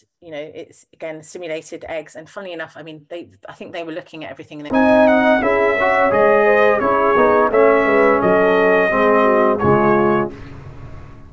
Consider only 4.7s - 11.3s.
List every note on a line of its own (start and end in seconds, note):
4.70 5.40 C4
4.70 5.40 D#4
4.70 5.42 D#5
4.70 5.07 G#5
5.07 5.42 F#5
5.41 6.11 C#4
5.41 5.76 E4
5.41 5.76 G#4
5.41 6.12 E5
5.77 6.10 F#4
5.77 6.45 C#5
6.10 6.80 G#3
6.10 6.80 G#4
6.10 6.79 D#5
6.45 6.79 C5
6.79 7.15 C#4
6.79 7.15 E4
6.79 7.49 G#4
6.79 7.49 C#5
7.16 7.50 B3
7.16 7.51 D#4
7.49 7.85 A3
7.49 8.89 C#4
7.49 7.84 C#5
7.49 8.21 E5
7.85 8.20 G#3
7.85 8.19 B4
8.19 8.91 F#3
8.19 8.89 A4
8.19 9.58 D#5
8.89 9.61 G#3
8.89 9.59 C4
8.89 9.23 G#4
9.23 9.58 F#4
9.58 10.33 C#3
9.58 10.30 G#3
9.58 10.32 F4
9.58 10.28 C#5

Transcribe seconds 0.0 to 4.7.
you know it's again stimulated eggs. And funnily enough I mean they I think they were looking at everything and they